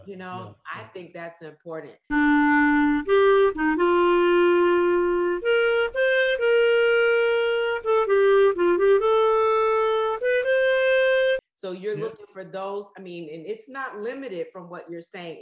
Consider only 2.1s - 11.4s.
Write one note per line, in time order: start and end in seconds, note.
2.10 3.04 D4
3.05 3.53 G4
3.54 3.76 D#4
3.76 5.42 F4
5.42 5.89 A#4
5.93 6.39 C5
6.39 7.81 A#4
7.84 8.07 A4
8.07 8.54 G4
8.55 8.78 F4
8.78 8.99 G4
8.99 10.18 A4
10.21 10.44 B4
10.44 11.39 C5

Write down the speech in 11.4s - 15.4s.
So you're looking for those. I mean, and it's not limited from what you're saying.